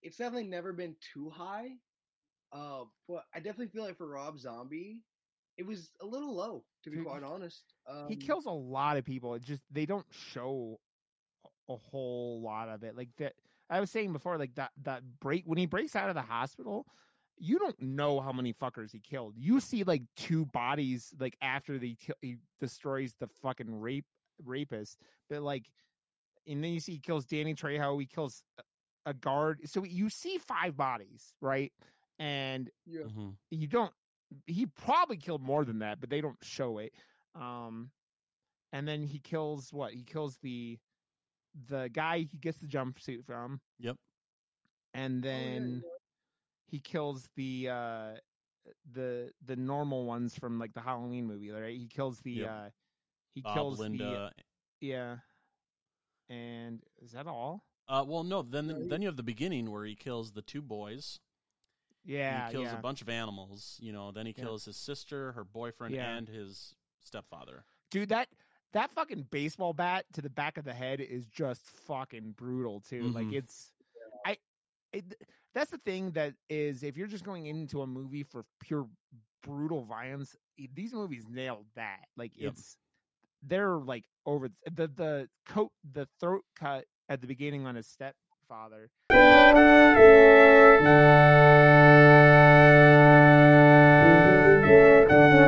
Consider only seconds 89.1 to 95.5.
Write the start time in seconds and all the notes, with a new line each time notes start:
89.10 B3 D4 B4 G5
89.32 C#4
89.51 D4 A4 F#5
89.95 A3 C#4 E5
90.79 D3 D4 F#5
94.01 E3
94.25 F#3
94.43 G3
94.62 A3 C#4 E5
95.08 D3 D4 F#5
95.29 C#4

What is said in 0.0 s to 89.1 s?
It's definitely never been too high. Uh, but I definitely feel like for Rob Zombie, it was a little low, to be quite honest. Um, he kills a lot of people. It just they don't show a- whole lot of it. Like that, I was saying before, like that that break when he breaks out of the hospital, you don't know how many fuckers he killed. You see like two bodies like after the he destroys the fucking rape rapist, but like, and then you see he kills Danny Trejo. He kills a- a guard. So you see five bodies, right? And Yeah. Mhm. you don't he probably killed more than that but they don't show it um and then he kills what he kills the the guy he gets the jumpsuit from Yep. and Oh, yeah, then yeah. he kills the uh the the normal ones from like the halloween movie right he kills the Yep. uh he Bob, kills the yeah and is that all Uh, well, no. Then Right. then you have the beginning where he kills the two boys. yeah he kills yeah. a bunch of animals. You know. Then he Yeah. kills his sister, her boyfriend, Yeah. and his stepfather. dude that that fucking baseball bat to the back of the head is just fucking brutal too like Mhm. it's i it, that's the thing that is if you're just going into a movie for pure brutal violence these movies nailed that like Yep. it's they're like over the the coat the throat cut at the beginning on his stepfather